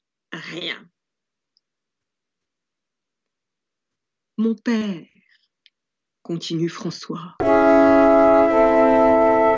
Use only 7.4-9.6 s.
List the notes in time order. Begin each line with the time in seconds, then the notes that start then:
7.40 C#4 E4 G#4 E5
8.48 C4 A4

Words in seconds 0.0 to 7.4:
rien. Mon père, continue François,